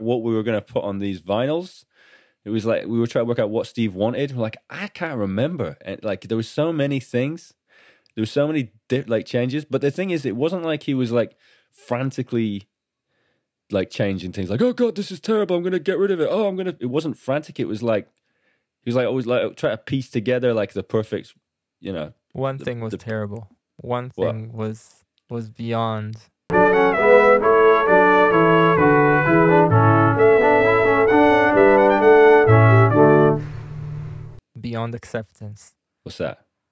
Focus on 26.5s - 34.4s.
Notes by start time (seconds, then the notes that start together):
26.50 F#3 D4 A4 D5
26.72 C#4 F#5
26.92 G#3 B3 B4 E5
27.39 A3 E4 A4 C#5
27.86 F#3 D4 D5
28.30 E3 E4 C#5
28.76 D3 F#4 B4
29.25 E3 E4 G#4
29.48 D4
29.69 A2 C#4 E4 A4
30.16 A3 A4 E5
30.37 B3 D4
30.59 C#4 E4
30.83 A3 C#4
31.07 D4 F#5
31.29 C#4
31.52 G3 B4 E5
31.77 F#5
31.89 G5
31.97 A3 A4 F#5
32.46 A2 C#4 E5
32.68 G4
32.89 D3 A3 F#4 D5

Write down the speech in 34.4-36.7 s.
beyond acceptance. what's that